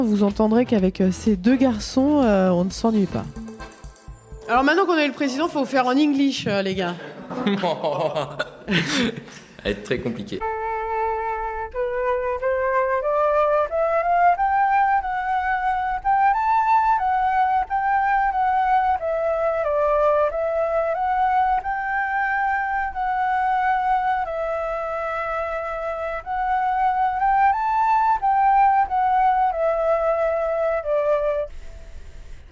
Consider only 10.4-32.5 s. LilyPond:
\new Staff \with { instrumentName = "flute" } { \time 4/4 \tempo 4 = 91 a'2 b'4 c''4 | d''4 e''8 f''8 g''4 fis''4~ | fis''8 g''8 a''4 fis''4 g''4 | fis''4 e''4 d''4 e''4 |
fis''4 g''2 fis''4~ | fis''4 e''2. | fis''4. g''8 a''4 g''4 | fis''4 e''2 d''4 | }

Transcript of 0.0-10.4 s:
Vous entendrez qu'avec euh, ces deux garçons, euh, on ne s'ennuie pas. Alors maintenant qu'on est le président, faut faire en English, euh, les gars. Ça va être très compliqué.